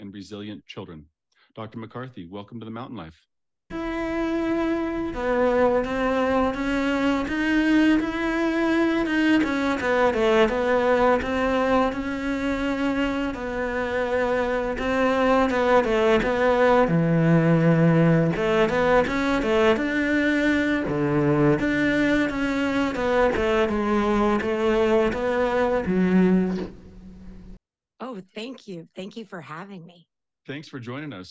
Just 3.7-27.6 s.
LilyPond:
\new Staff \with { instrumentName = "cello" } { \time 4/4 \tempo 4 = 84 e'2 b4 c'4 | cis'4 dis'4 e'4. dis'8 | cis'8 b8 a8 b4 c'4 cis'8~ | cis'4. b2 c'8~ |
c'8 b8 a8 b4 e4.~ | e8 a8 b8 cis'8 a8 d'4. | d4 d'4 cis'4 b8 a8 | gis4 a4 b4 fis4 | }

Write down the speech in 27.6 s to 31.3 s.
Oh, thank you. Thank you for having me. Thanks for joining us.